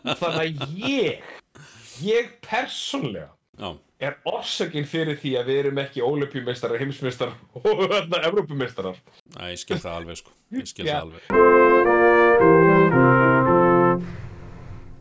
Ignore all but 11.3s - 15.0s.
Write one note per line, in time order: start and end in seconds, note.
11.30 11.84 A3
11.30 11.84 C4
11.30 12.37 F4
11.30 11.85 C5
11.84 12.37 A#3
11.84 12.65 A#3
11.84 12.38 D5
12.37 12.92 E3
12.37 12.89 G4
12.37 12.90 C5
12.65 12.91 G3
12.89 13.46 C3
12.89 13.99 C4
12.89 13.16 F4
12.89 13.44 A#4
13.19 13.46 E4
13.45 14.00 F3
13.45 14.01 F4
13.45 13.99 A4